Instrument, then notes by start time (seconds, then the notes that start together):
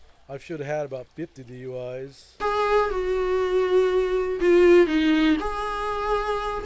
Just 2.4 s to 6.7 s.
viola
2.40 G#4
2.90 F#4
4.40 F4
4.86 D#4
5.40 G#4